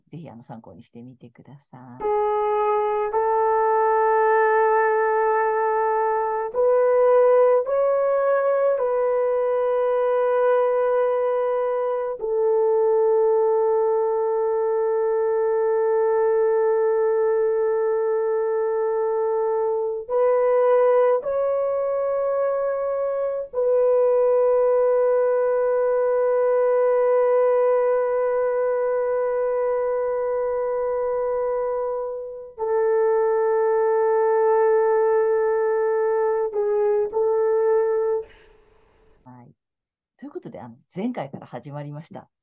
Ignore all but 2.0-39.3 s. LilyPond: \new Staff \with { instrumentName = "horn" } { \time 4/4 \tempo 4 = 53 gis'4 a'2. | b'4 cis''4 b'2~ | b'4 a'2.~ | a'1 |
b'4 cis''2 b'4~ | b'1~ | b'2. a'4~ | a'2~ a'8 gis'8 a'4 | }